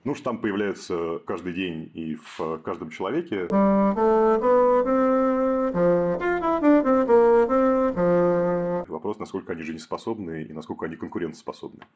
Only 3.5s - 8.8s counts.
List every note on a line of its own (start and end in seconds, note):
3.50 3.94 G3
3.94 4.39 A3
4.40 4.84 B3
4.84 5.72 C4
5.73 6.17 F3
6.19 6.40 F4
6.40 6.61 E4
6.61 6.83 D4
6.83 7.05 C4
7.07 7.47 A#3
7.47 7.92 C4
7.95 8.84 F3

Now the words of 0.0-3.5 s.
Ну, штамм появляется каждый день и в каждом человеке.